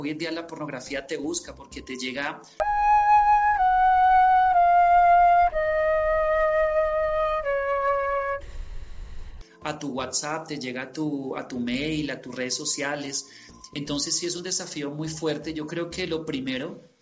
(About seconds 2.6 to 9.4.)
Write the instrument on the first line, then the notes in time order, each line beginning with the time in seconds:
flute
2.60 G#5
3.57 F#5
4.53 F5
5.51 D#5
7.43 C#5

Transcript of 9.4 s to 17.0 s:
a tu WhatsApp, te llega a tu, a tu mail, a tus redes sociales. Entonces sí es un desafío muy fuerte. Yo creo que lo primero